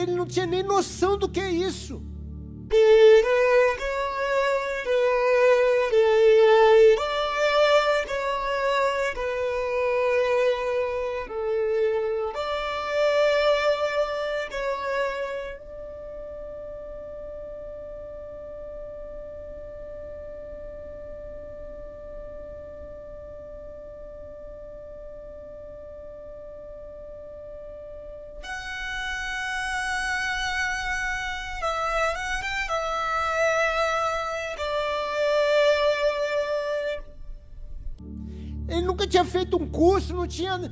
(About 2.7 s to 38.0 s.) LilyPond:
\new Staff \with { instrumentName = "violin" } { \time 4/4 \tempo 4 = 56 a'8 b'8 cis''4 b'4 a'4 | d''4 cis''4 b'2 | a'4 d''2 cis''4 | d''1~ |
d''1~ | d''1 | fis''2. e''8 fis''16 g''16 | e''4.~ e''16 d''2~ d''16 | }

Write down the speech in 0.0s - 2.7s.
ele não tinha nem noção do que é isso.